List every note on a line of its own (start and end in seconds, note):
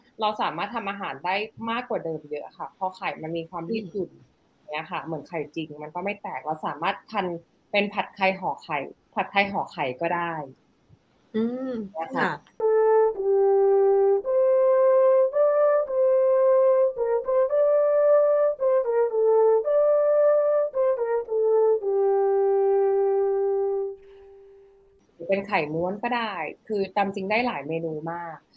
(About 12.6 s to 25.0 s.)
12.60 13.14 A4
13.15 14.23 G4
14.24 15.32 C5
15.32 15.86 D5
15.87 16.95 C5
16.96 17.23 A#4
17.24 17.49 C5
17.49 18.57 D5
18.59 18.84 C5
18.84 19.10 A#4
19.10 19.64 A4
19.64 20.72 D5
20.73 20.97 C5
20.97 21.24 A#4
21.27 21.81 A4
21.81 23.98 G4